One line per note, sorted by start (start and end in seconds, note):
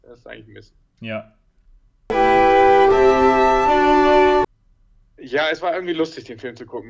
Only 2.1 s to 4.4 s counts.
2.10 2.88 E4
2.10 3.68 G4
2.10 2.89 B4
2.10 2.90 G5
2.90 3.65 C4
2.90 3.68 E5
2.90 4.45 A5
3.65 4.43 D4
3.65 4.45 F#4
3.65 4.45 D5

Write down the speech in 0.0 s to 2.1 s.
Er ist eigentlich Mist. Ja.